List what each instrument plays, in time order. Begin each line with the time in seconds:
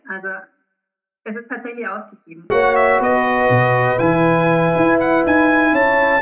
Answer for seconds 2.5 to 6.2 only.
2.50 tuba A#3, trombone F#4, horn C#5, trumpet F#5
2.75 trumpet E5
2.98 tuba B3, horn B4, trumpet D#5
3.49 tuba B2
3.98 tuba E3, trombone E4, trumpet G#5
4.75 tuba E4
5.00 trumpet F#5
5.26 tuba D#4, trumpet G#5
5.72 tuba C#4, horn C#5, trumpet A5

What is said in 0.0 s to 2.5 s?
Also es ist tatsächlich ausgegeben.